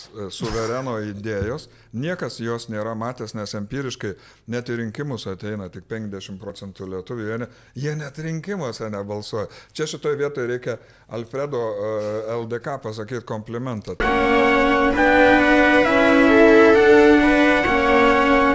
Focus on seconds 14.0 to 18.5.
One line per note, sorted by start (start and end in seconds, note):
14.00 14.94 A#3
14.00 14.95 C#4
14.00 14.91 C#5
14.00 14.91 F#5
14.91 15.84 B3
14.91 15.84 D4
14.91 16.27 B4
14.91 15.40 G5
15.40 15.84 F#5
15.84 16.74 C#4
15.84 16.73 E4
15.84 16.74 E5
16.27 17.18 A4
16.73 17.64 D4
16.73 17.65 D4
16.73 18.55 F#5
17.22 17.63 B4
17.63 18.55 A#3
17.63 18.55 C#4
17.63 18.54 C#5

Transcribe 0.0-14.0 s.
e, suvereno idėjos. Niekas jos nėra matęs, nes empiriškai net į rinkimus ateina tik 50 procentų lietuvių. Jie, ne, jie net rinkimuose nebalsuoja. Čia šitoje vietoje reikia Alfredo uh, LDK pasakyti komplimentą.